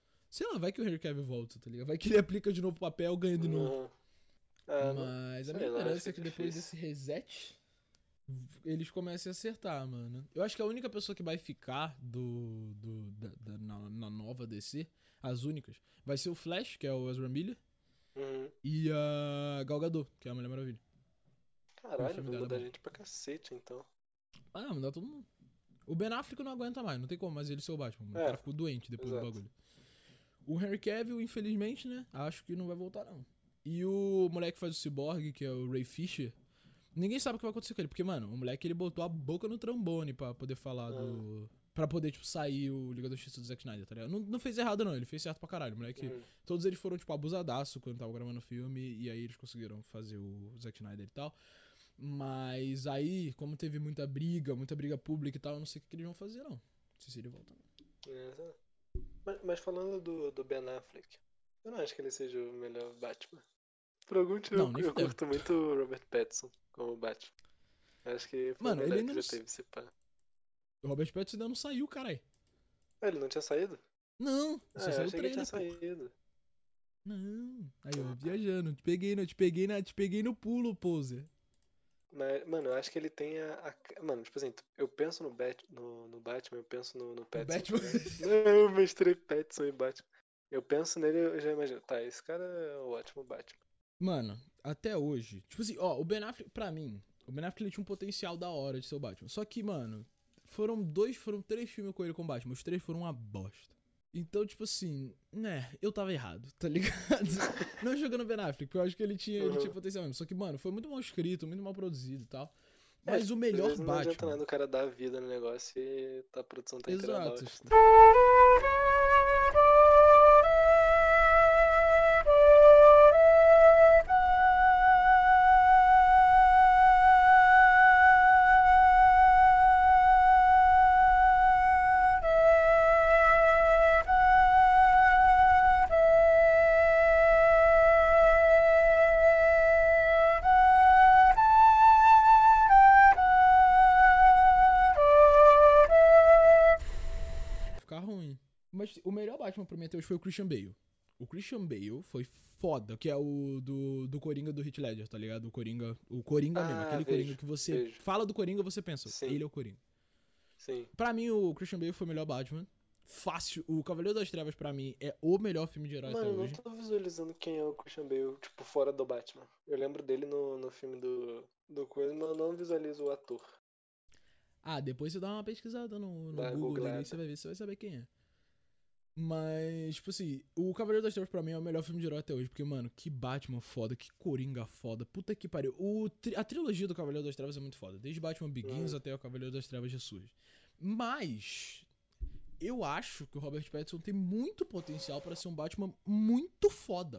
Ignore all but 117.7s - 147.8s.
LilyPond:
\new Staff \with { instrumentName = "flute" } { \time 4/4 \tempo 4 = 66 a'8 b'8 cis''4 d''4 e''4~ | e''4 d''4 e''4 fis''4~ | fis''1~ | fis''1 |
e''2 fis''2 | e''1~ | e''4 fis''4 a''4. g''8 | fis''2 d''4 e''4 | }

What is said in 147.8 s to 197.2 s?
ficar ruim. Mas o melhor Batman pra mim até hoje foi o Christian Bale. O Christian Bale foi foda, que é o do, do Coringa do Heath Ledger, tá ligado? O Coringa, o Coringa Ah, mesmo, aquele vejo, Coringa que você vejo. fala do Coringa, você pensa, Sim. ele é o Coringa. Sim. Pra mim o Christian Bale foi o melhor Batman. Fácil, o Cavaleiro das Trevas pra mim é o melhor filme de herói Mano, até eu não hoje. tô visualizando quem é o Christian Bale, tipo, fora do Batman. Eu lembro dele no, no filme do, do Coisa, mas eu não visualizo o ator. Ah, depois você dá uma pesquisada no, no Google aí você vai ver, você vai saber quem é. Mas, tipo assim, o Cavaleiro das Trevas pra mim é o melhor filme de herói até hoje. Porque, mano, que Batman foda, que Coringa foda. Puta que pariu. O, a trilogia do Cavaleiro das Trevas é muito foda. Desde Batman Begins até o Cavaleiro das Trevas ressurge. Mas, eu acho que o Robert Pattinson tem muito potencial pra ser um Batman muito foda,